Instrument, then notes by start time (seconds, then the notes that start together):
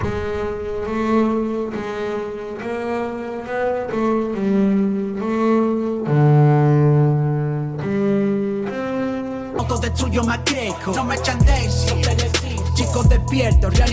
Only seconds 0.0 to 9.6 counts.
double bass
0.02 G#3
0.86 A3
1.74 G#3
2.61 A#3
3.46 B3
3.91 A3
4.34 G3
5.21 A3
6.06 D3
7.81 G3
8.68 C4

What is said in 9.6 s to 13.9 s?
autodestruyo, más crejo. No me echan Chicos despiertos, real